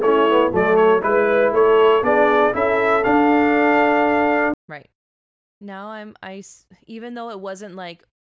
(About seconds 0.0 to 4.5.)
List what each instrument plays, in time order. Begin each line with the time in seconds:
0.00 tuba A3, trombone C#4, horn E4, trumpet C#5
0.29 trombone B3
0.51 tuba F#3, trombone A3, horn A4, trumpet D5
0.76 trumpet C#5
1.01 tuba G#3, trombone E4, trumpet B4, horn B4
1.52 tuba A3, horn A4, trumpet C#5
2.02 tuba B3, trombone D4, horn G#4, trumpet D5
2.52 tuba C#4, trombone E4, horn A4, trumpet E5
3.03 trombone D4, tuba D4, trumpet F5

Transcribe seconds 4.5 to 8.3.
Right. Now I'm I even though it wasn't like